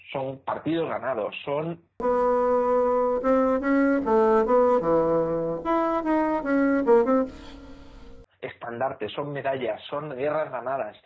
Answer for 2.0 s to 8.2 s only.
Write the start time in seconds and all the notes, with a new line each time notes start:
2.00 B3
3.22 C4
3.60 C#4
4.05 A3
4.45 B3
4.80 E3
5.64 E4
6.03 D#4
6.43 C#4
6.85 A#3
7.04 C4